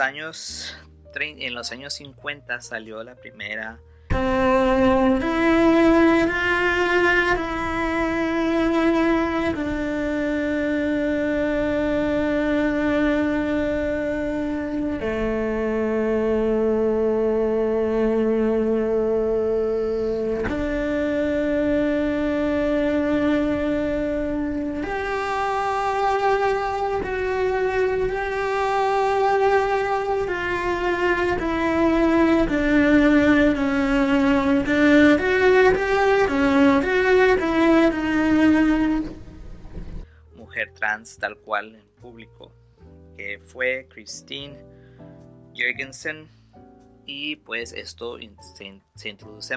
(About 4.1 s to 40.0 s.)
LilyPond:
\new Staff \with { instrumentName = "cello" } { \time 4/4 \tempo 4 = 55 c'4 e'4 f'4 e'4~ | e'4 d'2.~ | d'2 a2~ | a2. d'4~ |
d'2. g'4~ | g'4 fis'4 g'2 | f'4 e'4 d'4 cis'4 | d'8 fis'8 g'8 cis'8 fis'8 e'8 dis'4 | }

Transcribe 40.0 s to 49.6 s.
mujer trans tal cual en público, que fue Christine Jorgensen. Y pues esto se, introduce